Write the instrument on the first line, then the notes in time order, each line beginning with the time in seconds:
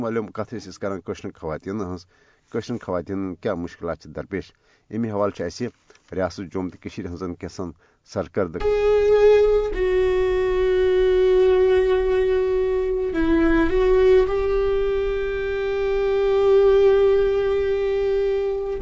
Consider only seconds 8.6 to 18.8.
viola
8.60 G#4
9.74 F#4
13.13 E4
13.69 F#4
14.26 G4